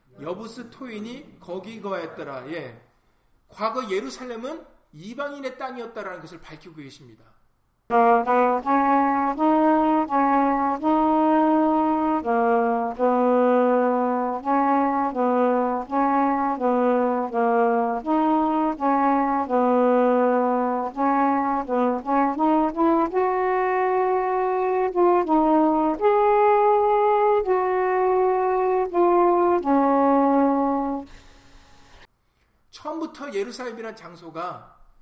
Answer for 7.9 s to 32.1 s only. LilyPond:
\new Staff \with { instrumentName = "saxophone" } { \time 4/4 \tempo 4 = 83 ais8 b8 cis'4 dis'4 cis'4 | dis'2 ais4 b4~ | b4 cis'4 b4 cis'4 | b4 ais4 dis'4 cis'4 |
b2 cis'4 b8 cis'8 | dis'8 e'8 fis'2~ fis'8 f'8 | dis'4 gis'2 fis'4~ | fis'4 f'4 cis'2 | }